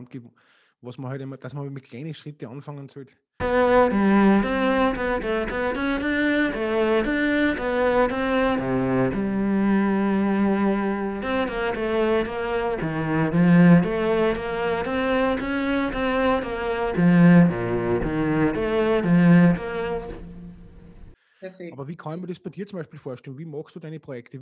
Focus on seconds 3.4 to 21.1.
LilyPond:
\new Staff \with { instrumentName = "cello" } { \time 4/4 \tempo 4 = 115 b4 g4 c'4 b8 a8 | b8 cis'8 d'4 a4 d'4 | b4 c'4 c4 g4~ | g2. c'8 ais8 |
a4 ais4 dis4 f4 | a4 ais4 c'4 cis'4 | c'4 ais4 f4 ais,4 | dis4 a4 f4 ais4 | }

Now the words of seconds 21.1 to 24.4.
Perfekt. Aber wie kann ich mir das bei dir zum Beispiel vorstellen? Wie machst du deine Projekte?